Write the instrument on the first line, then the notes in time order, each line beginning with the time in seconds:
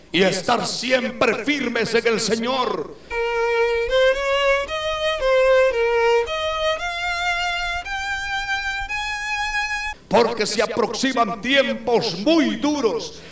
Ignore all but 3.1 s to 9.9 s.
violin
3.10 A#4
3.88 C5
4.13 C#5
4.68 D#5
5.20 C5
5.71 A#4
6.26 D#5
6.78 F5
7.84 G5
8.88 G#5